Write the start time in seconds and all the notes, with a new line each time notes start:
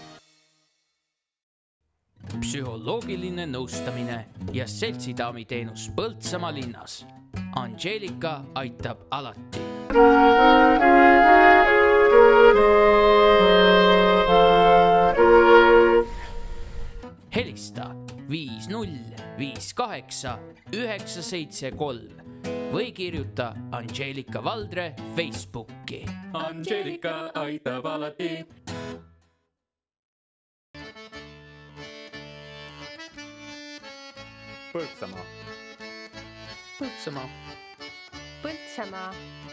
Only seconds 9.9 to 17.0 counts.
9.90 A#3 C#4 A#4 F#5
10.36 C4 D#4
10.77 C#4 F4 G#4 F5
11.22 D#4 F#4
11.64 F4 G#4 C#5
12.11 A#3 A#4
12.52 G#3 C5 D#5
13.38 F#3
14.25 F3 A4 F5
15.12 A#3 F4 A#4 C#5